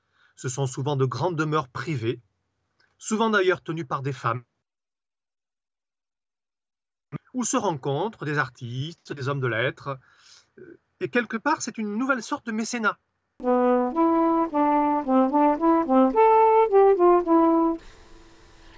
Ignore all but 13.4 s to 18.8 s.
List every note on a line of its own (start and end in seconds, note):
13.40 13.92 B3
13.92 14.47 E4
14.49 15.03 D4
15.04 15.29 C4
15.29 15.57 D4
15.57 15.84 E4
15.85 16.13 C4
16.13 16.68 A4
16.68 16.95 G4
16.95 17.22 F4
17.23 17.77 E4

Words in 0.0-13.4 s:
Ce sont souvent de grandes demeures privées, souvent d'ailleurs tenues par des femmes, où se rencontrent des artistes, des hommes de lettres. Et quelque part, c'est une nouvelle sorte de mécénat.